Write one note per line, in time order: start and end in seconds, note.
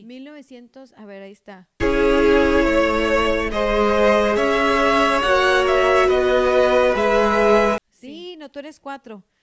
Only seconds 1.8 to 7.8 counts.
1.80 2.66 C#4
1.80 3.50 E4
1.80 2.64 G#4
1.80 3.49 C#5
2.64 3.52 A3
2.64 3.50 C#5
3.51 4.36 G#3
3.51 5.24 G#4
3.51 4.36 C5
3.51 4.36 D#5
4.36 5.22 C#4
4.36 6.07 C#5
4.36 5.21 E5
5.21 6.09 A#3
5.21 6.94 F#4
5.21 5.64 F#5
5.67 6.09 E5
6.07 6.94 B3
6.07 7.78 B4
6.07 6.94 D#5
6.94 7.78 G#3
6.94 7.78 G#4
6.94 7.78 E5